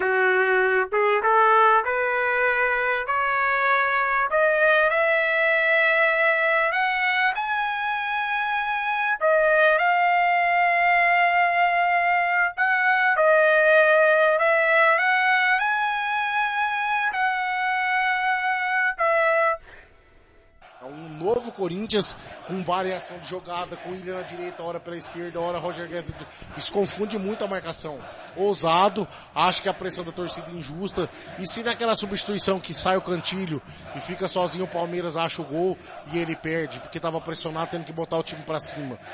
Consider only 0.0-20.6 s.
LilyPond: \new Staff \with { instrumentName = "trumpet" } { \time 4/4 \tempo 4 = 98 fis'4. gis'8 a'4 b'4~ | b'4 cis''2 dis''4 | e''2. fis''4 | gis''2. dis''4 |
f''1~ | f''8 fis''4 dis''2 e''8~ | e''8 fis''4 gis''2~ gis''8 | fis''2. e''4 | }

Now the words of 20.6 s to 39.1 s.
É um novo Corinthians com variação de jogada, com William na direita, hora pela esquerda, hora Roger Guedes. Isso confunde muito a marcação. Ousado, acho que a pressão da torcida é injusta. E se naquela substituição que sai o cantilho e fica sozinho o Palmeiras acha o gol e ele perde, porque tava pressionado tendo que botar o time para cima.